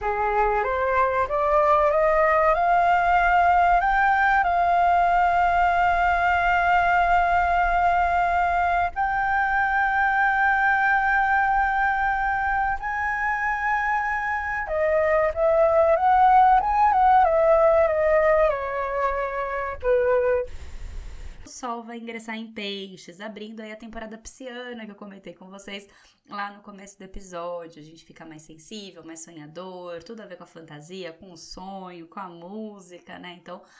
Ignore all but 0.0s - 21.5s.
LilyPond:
\new Staff \with { instrumentName = "flute" } { \time 4/4 \tempo 4 = 94 gis'4 c''4 d''4 dis''4 | f''2 g''4 f''4~ | f''1~ | f''2 g''2~ |
g''1 | gis''2. dis''4 | e''4 fis''4 gis''8 fis''8 e''4 | dis''4 cis''2 b'4 | }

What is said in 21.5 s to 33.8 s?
Sol vai ingressar em Peixes, abrindo aí a temporada pisciana que eu comentei com vocês lá no começo do episódio. A gente fica mais sensível, mais sonhador, tudo a ver com a fantasia, com o sonho, com a música, né? Então,